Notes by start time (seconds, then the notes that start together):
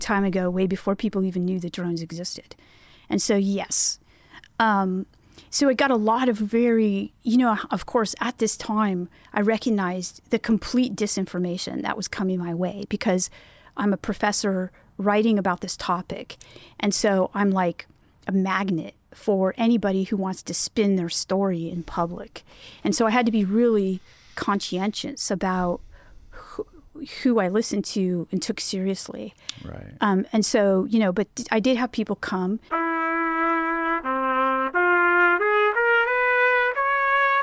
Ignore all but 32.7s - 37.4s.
32.71 E4
34.03 C4
34.74 F4
35.39 G#4
35.75 A#4
36.06 B4
36.75 C#5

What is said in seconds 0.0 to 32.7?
time ago, way before people even knew that drones existed, and so yes, um, so it got a lot of very, you know, of course, at this time, I recognized the complete disinformation that was coming my way because I'm a professor writing about this topic. And so I'm like a magnet for anybody who wants to spin their story in public. And so I had to be really conscientious about who, who I listened to and took seriously. Right. Um, and so, you know, but I did have people come